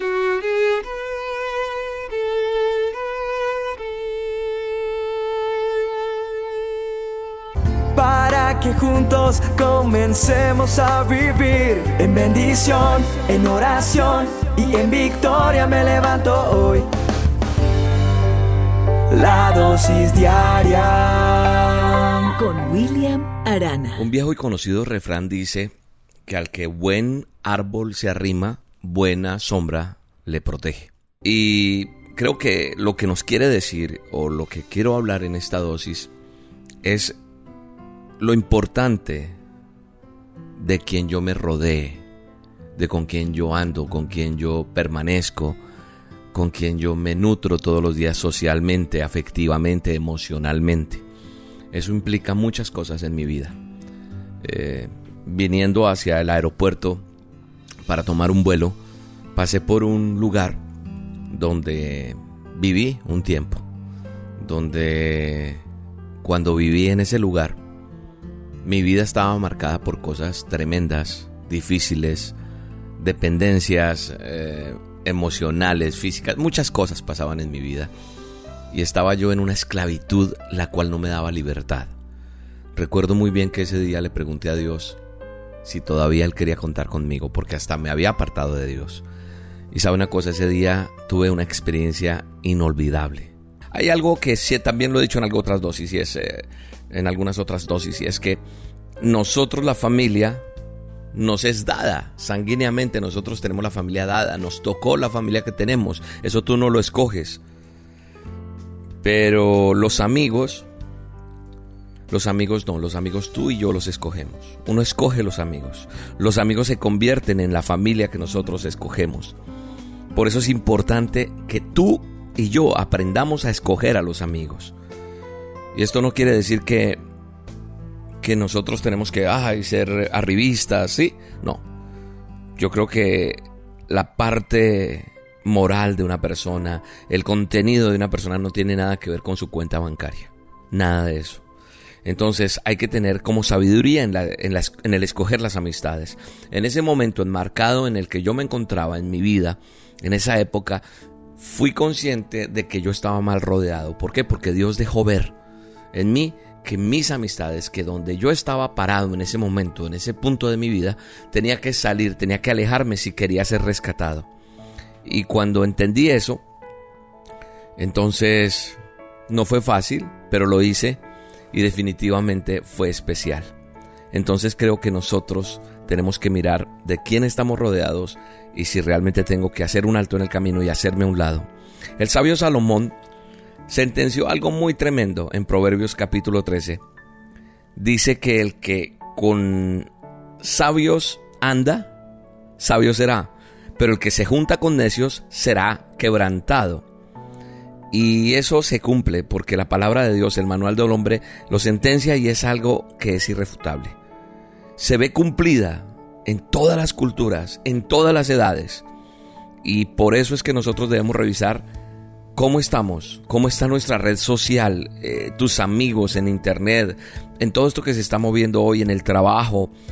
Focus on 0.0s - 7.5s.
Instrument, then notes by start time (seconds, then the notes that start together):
violin
0.00 F#4
0.41 G#4
0.83 B4
2.10 A4
2.93 B4
3.77 A4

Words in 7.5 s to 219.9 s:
para que juntos comencemos a vivir en bendición, en oración y en victoria me levanto hoy. La dosis diaria con William Arana. Un viejo y conocido refrán dice que al que buen árbol se arrima, buena sombra le protege. Y creo que lo que nos quiere decir o lo que quiero hablar en esta dosis es lo importante de quien yo me rodee, de con quien yo ando, con quien yo permanezco, con quien yo me nutro todos los días socialmente, afectivamente, emocionalmente. Eso implica muchas cosas en mi vida. Eh, viniendo hacia el aeropuerto para tomar un vuelo, pasé por un lugar donde viví un tiempo, donde cuando viví en ese lugar, mi vida estaba marcada por cosas tremendas, difíciles, dependencias eh, emocionales, físicas, muchas cosas pasaban en mi vida. Y estaba yo en una esclavitud la cual no me daba libertad. Recuerdo muy bien que ese día le pregunté a Dios si todavía Él quería contar conmigo, porque hasta me había apartado de Dios. Y sabe una cosa, ese día tuve una experiencia inolvidable. Hay algo que sí, también lo he dicho en algunas otras dosis, y es eh, en algunas otras dosis, y es que nosotros la familia nos es dada sanguíneamente, nosotros tenemos la familia dada, nos tocó la familia que tenemos, eso tú no lo escoges. Pero los amigos, los amigos no, los amigos tú y yo los escogemos. Uno escoge los amigos. Los amigos se convierten en la familia que nosotros escogemos. Por eso es importante que tú y yo aprendamos a escoger a los amigos. Y esto no quiere decir que, que nosotros tenemos que ay, ser arribistas, ¿sí? No. Yo creo que la parte moral de una persona, el contenido de una persona no tiene nada que ver con su cuenta bancaria. Nada de eso. Entonces hay que tener como sabiduría en, la, en, en, el escoger las amistades. En ese momento enmarcado en el que yo me encontraba en mi vida, en esa época, fui consciente de que yo estaba mal rodeado. ¿Por qué? Porque Dios dejó ver en mí que mis amistades, que donde yo estaba parado en ese momento, en ese punto de mi vida, tenía que salir, tenía que alejarme si quería ser rescatado. Y cuando entendí eso, entonces no fue fácil, pero lo hice y definitivamente fue especial. Entonces creo que nosotros tenemos que mirar de quién estamos rodeados y si realmente tengo que hacer un alto en el camino y hacerme a un lado. El sabio Salomón sentenció algo muy tremendo en Proverbios capítulo 13. Dice que el que con sabios anda, sabio será, pero el que se junta con necios será quebrantado. Y eso se cumple porque la palabra de Dios, el manual del hombre, lo sentencia y es algo que es irrefutable. Se ve cumplida en todas las culturas, en todas las edades. Y por eso es que nosotros debemos revisar cómo estamos, cómo está nuestra red social, eh, tus amigos en internet, en todo esto que se está moviendo hoy, en el trabajo,